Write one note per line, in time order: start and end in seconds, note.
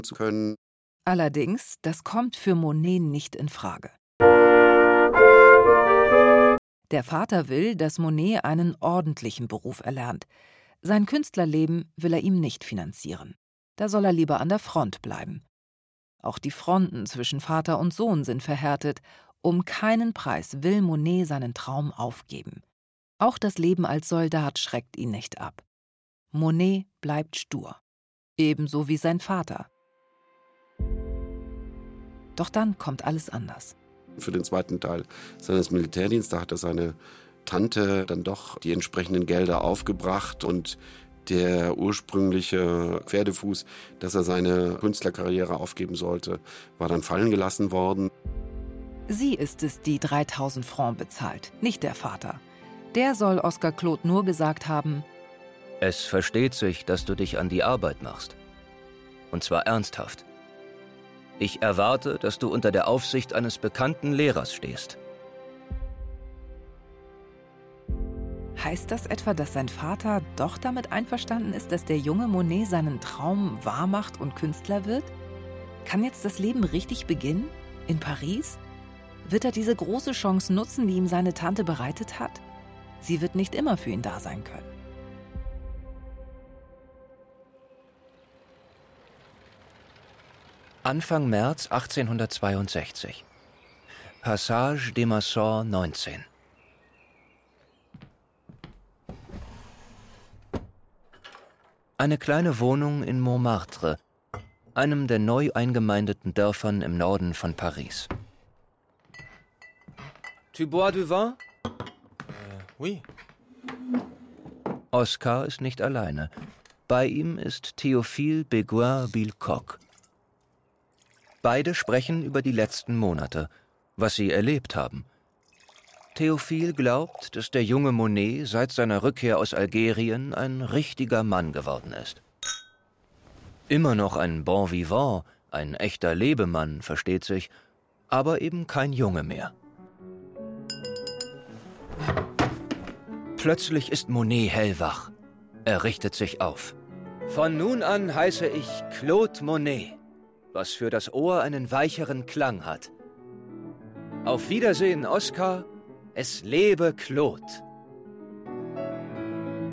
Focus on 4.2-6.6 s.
4.20 5.13 A#3
4.20 5.12 D4
4.20 5.13 F4
4.20 5.13 A#4
5.14 5.65 A3
5.14 5.86 F4
5.14 5.63 C5
5.14 5.62 F5
5.63 6.09 A#3
5.63 6.10 A#4
5.63 6.58 D5
5.86 6.09 G4
6.09 6.57 B3
6.09 6.58 G#4
6.09 6.57 D5